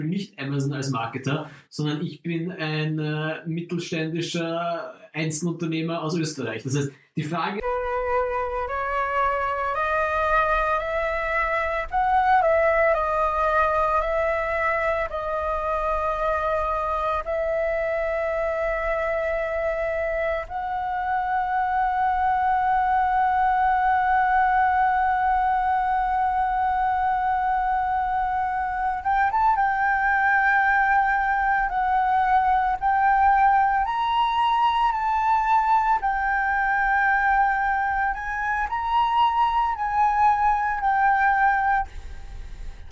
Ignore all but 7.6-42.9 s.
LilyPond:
\new Staff \with { instrumentName = "flute" } { \time 4/4 \tempo 4 = 56 b'4 cis''4 dis''4 e''4 | fis''8 e''8 dis''4 e''4 dis''4~ | dis''4 e''2. | fis''1~ |
fis''1 | g''16 a''16 g''2 fis''4 g''8~ | g''8 ais''4 a''4 g''4.~ | g''8 gis''8 ais''4 gis''4 g''4 | }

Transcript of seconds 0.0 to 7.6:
nicht Amazon als Marketer, sondern ich bin ein äh, mittelständischer Einzelunternehmer aus Österreich. Das heißt, die Frage